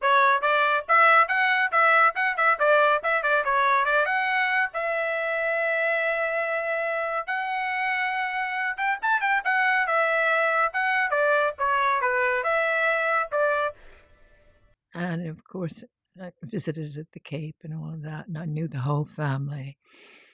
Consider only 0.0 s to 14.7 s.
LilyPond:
\new Staff \with { instrumentName = "trumpet" } { \time 4/4 \tempo 4 = 140 cis''4 d''4 e''4 fis''4 | e''4 fis''8 e''8 d''4 e''8 d''8 | cis''4 d''8 fis''4. e''4~ | e''1~ |
e''4 fis''2.~ | fis''8 g''8 a''8 g''8 fis''4 e''4~ | e''4 fis''4 d''4 cis''4 | b'4 e''2 d''4 | }